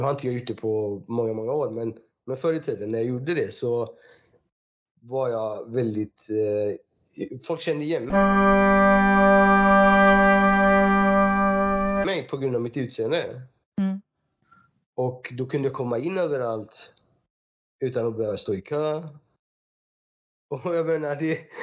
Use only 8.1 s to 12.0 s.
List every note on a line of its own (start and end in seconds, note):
8.10 12.04 G3
8.10 12.04 B3
8.10 12.04 G4
8.10 12.04 D5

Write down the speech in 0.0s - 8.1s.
har inte jag gjort det på många, många år, men, men förr i tiden när jag gjorde det så var jag väldigt... Eh, folk kände igen